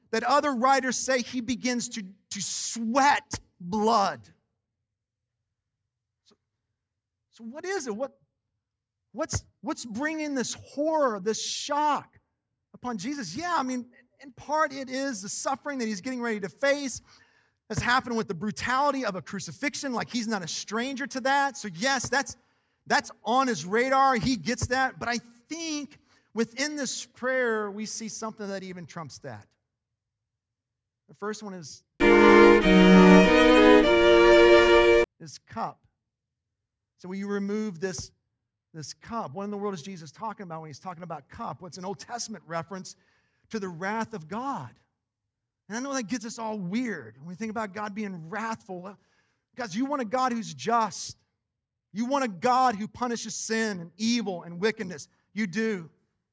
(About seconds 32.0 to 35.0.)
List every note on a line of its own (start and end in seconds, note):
32.00 32.63 G#3
32.00 32.59 D4
32.00 32.61 F4
32.00 32.61 A#4
32.60 33.24 F#3
32.60 32.90 D#4
32.60 33.53 A#4
32.60 33.82 D#5
32.93 33.24 D4
33.24 33.84 B3
33.24 33.85 D#4
33.55 33.83 G#4
33.82 35.04 A#3
33.82 35.04 F4
33.82 35.04 A#4
33.82 35.04 D5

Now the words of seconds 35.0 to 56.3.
is cup. So when you remove this this cup. What in the world is Jesus talking about when he's talking about cup? What's well, an Old Testament reference to the wrath of God? And I know that gets us all weird when we think about God being wrathful. Because you want a God who's just. You want a God who punishes sin and evil and wickedness. You do.